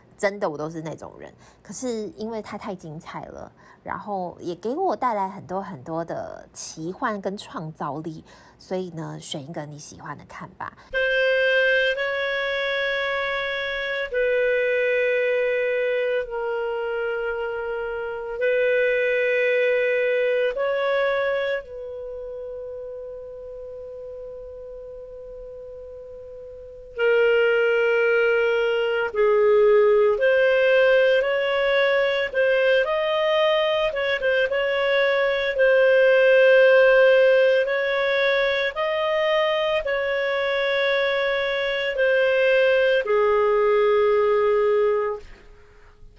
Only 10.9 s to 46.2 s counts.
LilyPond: \new Staff \with { instrumentName = "clarinet" } { \time 4/4 \tempo 4 = 56 c''4 cis''2 b'4~ | b'4 ais'2 b'4~ | b'4 cis''4 b'2~ | b'2. ais'4~ |
ais'4 gis'4 c''4 cis''4 | c''8 dis''4 cis''16 c''16 cis''4 c''4~ | c''4 cis''4 dis''4 cis''4~ | cis''4 c''4 gis'2 | }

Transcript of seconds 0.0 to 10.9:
真的，我都是那种人。可是因为它太精彩了，然后也给我带来很多很多的奇幻跟创造力，所以呢，选一个你喜欢的看吧。